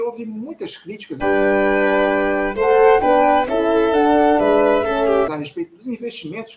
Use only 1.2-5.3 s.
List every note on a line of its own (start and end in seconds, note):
1.20 2.54 G3
1.20 2.55 D4
1.20 2.55 B4
1.20 2.56 G5
2.54 3.00 A3
2.54 3.00 A4
2.54 3.01 C5
2.54 3.00 F#5
3.00 3.47 B3
3.00 3.46 D4
3.00 3.47 B4
3.00 3.45 G5
3.47 3.92 C#4
3.47 3.93 E4
3.47 4.39 A4
3.47 3.93 E5
3.92 4.38 D4
3.92 4.83 D4
3.92 4.39 F#5
4.39 4.82 G#3
4.39 4.84 B4
4.39 5.28 E5
4.82 5.27 A3
4.82 5.28 C#4
4.82 5.06 A4
5.06 5.28 G4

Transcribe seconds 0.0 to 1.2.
houve muitas críticas